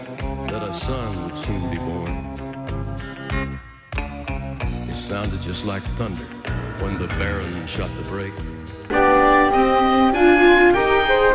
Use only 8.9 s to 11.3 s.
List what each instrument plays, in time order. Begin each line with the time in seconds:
8.90 double bass B3, viola D4, flute G4, oboe D5
9.51 double bass C4, viola C4, oboe D#5
10.12 double bass D4, viola F4, flute F4, oboe G#5
10.73 double bass D#4, viola G4, flute A#4, oboe G5
11.03 viola G#4, flute C5